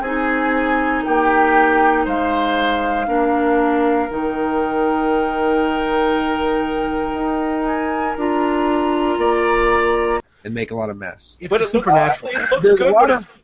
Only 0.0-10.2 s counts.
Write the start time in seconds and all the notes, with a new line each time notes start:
0.00 C4 D#4 G#4 G#5
1.04 A#3 G4 G5
2.04 G#3 C5 F5
3.07 A#3 D4 A#4
4.09 D#3 D#4 G5
7.13 D#4
7.65 G#5
8.17 D4 F4 A#5
9.18 A#3 D5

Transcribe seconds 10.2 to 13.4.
and make a lot of mess. It's but a it looks, supernatural. it looks There's a lot When it's,